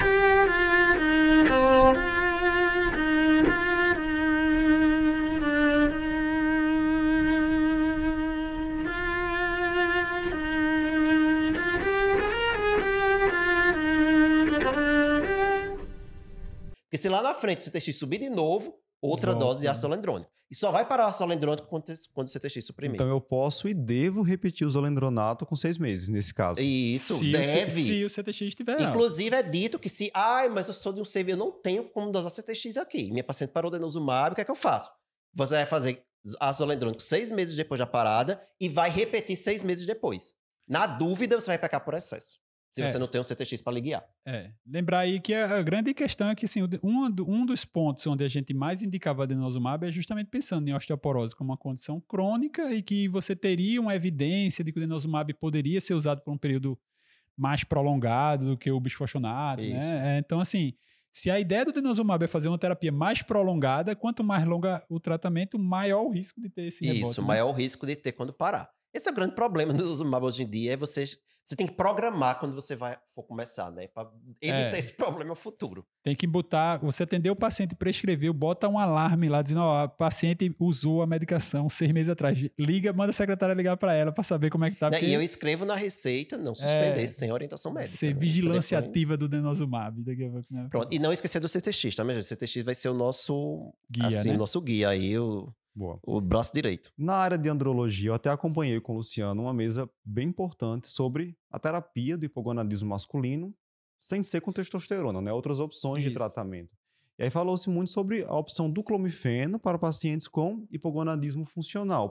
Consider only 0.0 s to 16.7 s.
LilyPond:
\new Staff \with { instrumentName = "cello" } { \time 4/4 \tempo 4 = 122 g'4 f'4 dis'4 c'4 | f'2 dis'4 f'4 | dis'2. d'4 | dis'1~ |
dis'2 f'2~ | f'4 dis'2~ dis'8 f'8 | g'8. gis'16 ais'8 gis'8 g'4 f'4 | dis'4. d'16 c'16 d'4 g'4 | }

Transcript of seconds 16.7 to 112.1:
Porque se lá na frente o CTX subir de novo, outra Volta. dose de ácido. E só vai parar o ácido quando, quando o CTX suprimir. Então eu posso e devo repetir o zolendronato com seis meses, nesse caso. Isso, se, deve. O, se o CTX estiver alto. Inclusive, é dito que se, ai, mas eu sou de um CV, eu não tenho como dosar CTX aqui. Minha paciente parou denosumab, o que é que eu faço? Você vai fazer ácido seis meses depois da parada e vai repetir seis meses depois. Na dúvida, você vai pecar por excesso. Se É. você não tem um CTX para lhe guiar. É, lembrar aí que a, grande questão é que assim, um, do- um dos pontos onde a gente mais indicava denosumab é justamente pensando em osteoporose como uma condição crônica e que você teria uma evidência de que o denosumab poderia ser usado por um período mais prolongado do que o bisfosfonato, né? É, então, assim, se a ideia do denosumab é fazer uma terapia mais prolongada, quanto mais longa o tratamento, maior o risco de ter esse rebote. Isso, né? maior o risco de ter quando parar. Esse é o grande problema do denosumab hoje em dia, é você, você tem que programar quando você vai for começar, né? Para evitar É. esse problema futuro. Tem que botar, você atendeu o paciente, prescreveu, bota um alarme lá dizendo, ó, o paciente usou a medicação seis meses atrás. Liga, manda a secretária ligar para ela para saber como é que tá. Né? porque E eu escrevo na receita, não suspender É. sem orientação médica. ser né? vigilância Depois- ativa do denosumab. Daqui a pouco, né? Pronto. E não esquecer do CTX, tá, minha gente? O CTX vai ser o nosso Guia, assim, né? o nosso guia aí, o, Boa. o braço direito. Na área de andrologia, eu até acompanhei com o Luciano uma mesa bem importante sobre a terapia do hipogonadismo masculino sem ser com testosterona, né? Outras opções de Isso. tratamento. E aí falou-se muito sobre a opção do clomifeno para pacientes com hipogonadismo funcional.